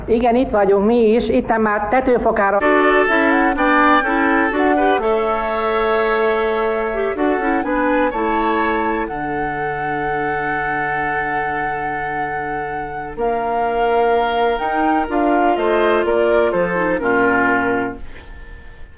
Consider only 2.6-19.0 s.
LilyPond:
<<
  \new Staff \with { instrumentName = "flute" } { \time 4/4 \tempo 4 = 125 d''4 e''8 fis''8 g''2 | fis''4 e''2.~ | e''4. fis''4 gis''4 a''8~ | a''4. fis''2~ fis''8~ |
fis''1~ | fis''2 f''2~ | f''4 g''4 f''4 dis''4 | d''4 c''4 ais'2 | }
  \new Staff \with { instrumentName = "oboe" } { \time 4/4 a'2 d''4 a'4~ | a'8 b'8 cis''2.~ | cis''4. a'4 b'4 cis''8~ | cis''4. a'2~ a'8~ |
a'1~ | a'2 ais'2~ | ais'2. c''4 | ais'4 a'4 f'2 | }
  \new Staff \with { instrumentName = "clarinet" } { \time 4/4 fis'4 e'4 d'4 e'4 | fis'8 g'8 a'2.~ | a'4 g'8 fis'8 e'8 d'4 e'8~ | e'4. d'2~ d'8~ |
d'1~ | d'1~ | d'4 dis'4 f'2~ | f'4. dis'8 cis'2 | }
  \new Staff \with { instrumentName = "bassoon" } { \time 4/4 d'4 cis'4 b4 cis'4 | d'4 a2.~ | a4. d'8 cis'8 b4 a8~ | a4. d2~ d8~ |
d1~ | d2 ais2~ | ais4 dis'4 d'4 a4 | ais4 f4 ais,2 | }
>>